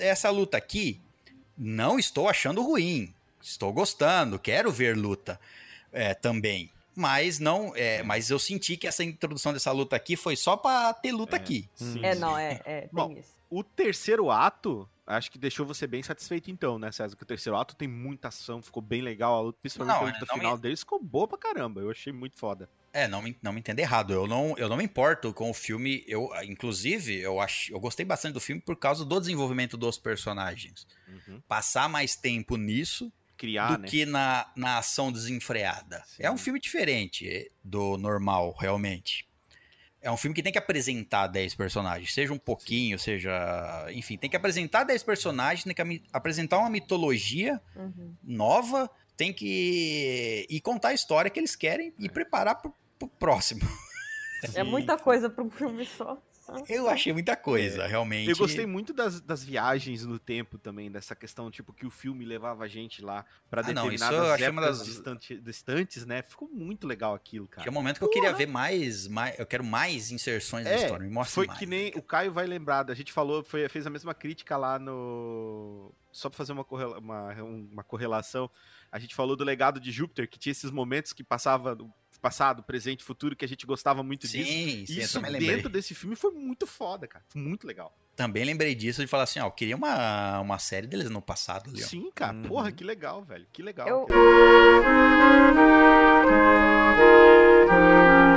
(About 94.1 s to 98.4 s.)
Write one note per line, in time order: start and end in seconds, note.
94.10 94.83 A#3
94.10 94.82 F4
94.10 94.80 A#4
94.10 94.81 C#5
94.80 95.17 C4
94.80 96.97 D#4
94.80 95.51 G#4
94.80 95.54 C5
95.17 95.53 C#4
95.53 96.24 D#4
95.53 96.26 G4
95.53 96.22 A#4
96.22 97.66 G#4
96.22 96.58 C5
96.29 96.95 G#3
96.59 96.95 C#5
96.95 97.66 D#3
96.95 97.69 F4
96.95 98.37 A#4
97.66 98.37 F3
97.66 98.04 D#4
97.66 98.37 G4
98.04 98.37 C#4